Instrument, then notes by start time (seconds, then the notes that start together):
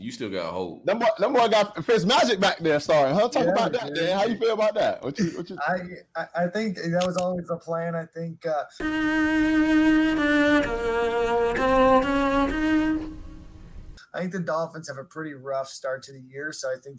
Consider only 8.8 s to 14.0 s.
cello
8.80 D#4
10.17 D4
10.64 A#3
11.57 C4
12.03 C#4
12.50 D#4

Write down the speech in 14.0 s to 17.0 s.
I think the Dolphins have a pretty rough start to the year, so I think